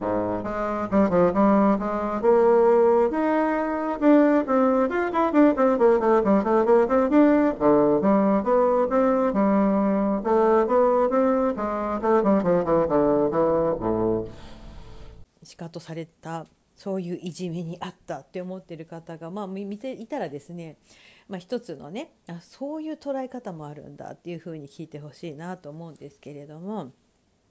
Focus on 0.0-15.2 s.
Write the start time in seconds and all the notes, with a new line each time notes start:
0.00 G#2
0.43 G#3
0.91 G3
1.09 F3
1.33 G3
1.78 G#3
2.21 A#3
3.10 D#4
3.99 D4
4.46 C4
4.89 F4
5.12 E4
5.32 D4
5.56 C4
5.78 A#3
5.99 A3
6.23 G3
6.43 A3
6.65 A#3
6.87 C4
7.09 D4
7.59 D3
8.01 G3
8.43 B3
8.89 C4
9.33 G3
10.23 A3
10.66 B3
11.09 C4
11.56 G#3
12.01 A3
12.23 G3
12.43 F3
12.64 E3
12.88 D3
13.31 E3
13.80 A2